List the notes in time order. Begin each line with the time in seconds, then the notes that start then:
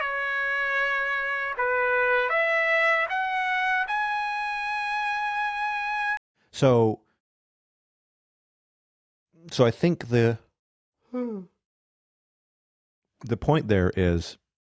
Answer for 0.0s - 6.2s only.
0.00 C#5
1.57 B4
2.29 E5
3.09 F#5
3.87 G#5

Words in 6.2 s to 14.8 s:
So, so I think the the point there is